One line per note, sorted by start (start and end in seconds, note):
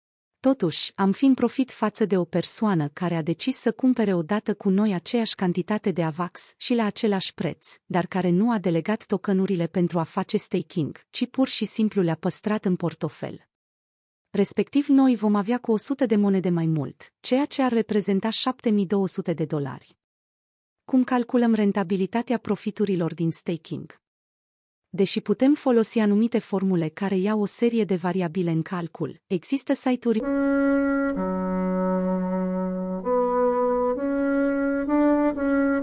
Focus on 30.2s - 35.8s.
30.20 31.14 C#4
31.15 33.03 F#3
33.03 33.95 B3
33.95 34.87 C#4
34.87 35.33 D4
35.35 35.82 C#4